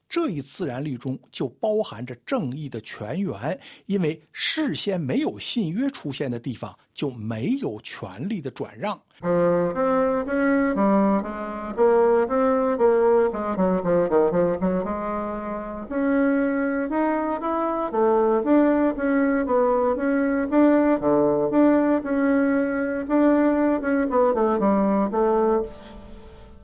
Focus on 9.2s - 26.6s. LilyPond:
\new Staff \with { instrumentName = "bassoon" } { \time 4/4 \tempo 4 = 117 f4 c'4 cis'4 g4 | gis4 ais4 c'4 ais4 | gis8 fis8 f8 dis8 f8 fis8 gis4~ | gis4 cis'2 dis'4 |
e'4 a4 d'4 cis'4 | b4 cis'4 d'4 d4 | d'4 cis'2 d'4~ | d'8 cis'8 b8 a8 g4 a4 | }